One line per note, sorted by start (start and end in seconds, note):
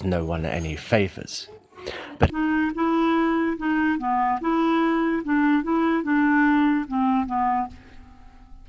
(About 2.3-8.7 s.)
2.30 2.71 D#4
2.74 3.57 E4
3.57 3.98 D#4
3.98 4.39 B3
4.40 5.23 E4
5.23 5.63 D4
5.63 6.03 E4
6.03 6.85 D4
6.87 7.26 C4
7.26 7.67 B3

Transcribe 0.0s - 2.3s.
no one any favors. But